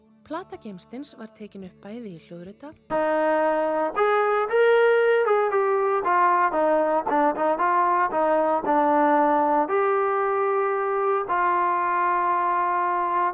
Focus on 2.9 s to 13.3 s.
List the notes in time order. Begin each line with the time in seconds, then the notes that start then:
2.90 D#4
3.96 G#4
4.49 A#4
5.25 G#4
5.50 G4
6.04 F4
6.52 D#4
7.09 D4
7.35 D#4
7.58 F4
8.11 D#4
8.65 D4
9.68 G4
11.28 F4